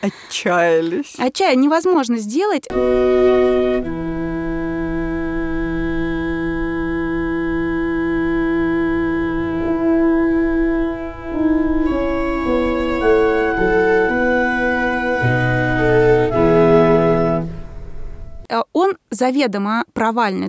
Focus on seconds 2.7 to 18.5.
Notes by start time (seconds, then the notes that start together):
2.70 B3 F#4 B4 D#5
3.81 E3 E4 G#5
9.65 E4
11.33 D#4
11.86 C#4 C#5
12.45 B3
13.00 A3 F#5
13.57 F#3 A4
14.08 B3 B4
15.21 B2 D#4
15.77 A4
16.29 E3 B3 G#4 E5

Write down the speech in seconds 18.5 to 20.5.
Э, он заведомо провальный.